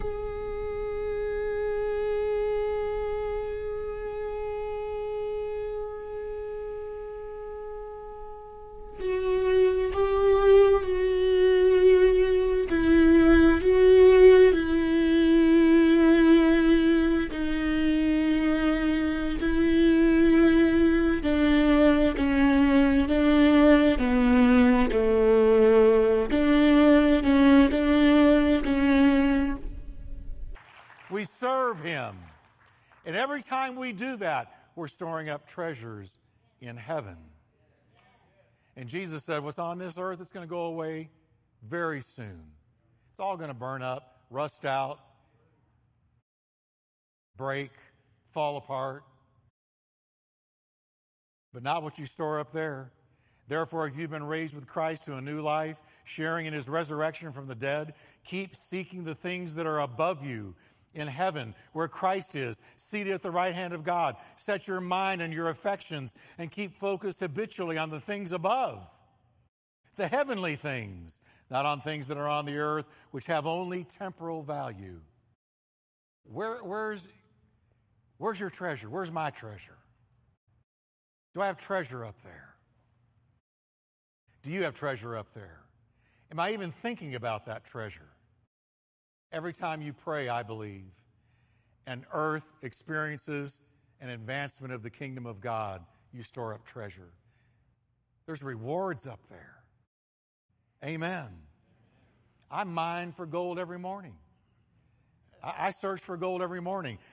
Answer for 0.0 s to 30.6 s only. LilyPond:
\new Staff \with { instrumentName = "viola" } { \time 4/4 \tempo 4 = 65 gis'1~ | gis'1~ | gis'4.~ gis'16 fis'4 g'4 fis'16~ | fis'4.~ fis'16 e'4 fis'4 e'16~ |
e'2~ e'8. dis'4~ dis'16~ | dis'4 e'2 d'4 | cis'4 d'4 b4 a4~ | a8 d'4 cis'8 d'4 cis'4 | }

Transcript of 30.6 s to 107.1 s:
We serve Him. And every time we do that, we're storing up treasures in heaven. And Jesus said, What's on this earth, it's going to go away very soon. It's all going to burn up, rust out, break, fall apart. But not what you store up there. Therefore, if you've been raised with Christ to a new life, sharing in his resurrection from the dead, keep seeking the things that are above you in heaven, where Christ is, seated at the right hand of God. Set your mind and your affections and keep focused habitually on the things above, the heavenly things, not on things that are on the earth, which have only temporal value. Where, where's, where's your treasure? Where's my treasure? Do I have treasure up there? Do you have treasure up there? Am I even thinking about that treasure? Every time you pray, I believe, and earth experiences an advancement of the kingdom of God, you store up treasure. There's rewards up there. Amen. I mine for gold every morning. I search for gold every morning.